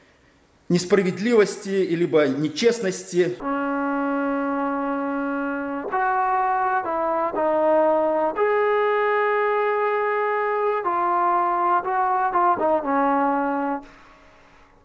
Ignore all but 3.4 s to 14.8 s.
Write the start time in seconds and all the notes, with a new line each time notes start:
3.40 C#4
5.91 F#4
6.84 E4
7.35 D#4
8.36 G#4
10.84 F4
11.84 F#4
12.32 F4
12.59 D#4
12.83 C#4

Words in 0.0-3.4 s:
несправедливости, либо нечестности.